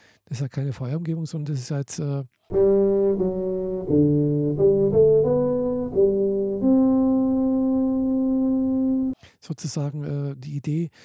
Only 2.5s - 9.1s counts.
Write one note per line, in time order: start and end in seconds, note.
2.52 3.18 G3
3.18 3.86 F#3
3.89 4.57 D3
4.58 4.92 G3
4.92 5.23 A3
5.23 5.91 B3
5.93 6.61 G3
6.61 9.14 C4